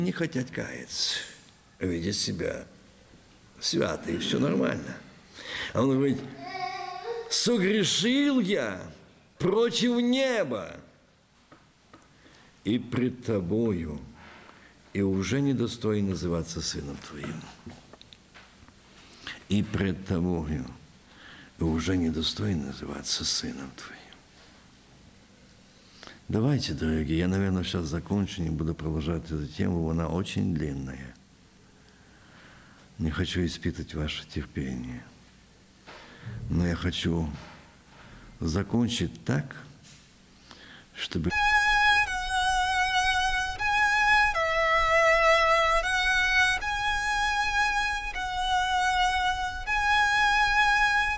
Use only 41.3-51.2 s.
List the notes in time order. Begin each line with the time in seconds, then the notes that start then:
41.30 G#5
42.06 F#5
43.58 G#5
44.34 E5
45.82 F#5
46.61 G#5
48.14 F#5
49.66 G#5